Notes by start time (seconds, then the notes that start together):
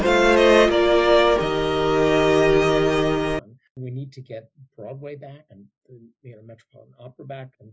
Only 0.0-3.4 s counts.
0.00 A3 F4 C5 F5
0.36 D#5
0.68 A#3 A#4 D5
1.36 D#3 G4 D#5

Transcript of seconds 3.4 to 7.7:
And we need to get Broadway back and the you know, Metropolitan Opera back and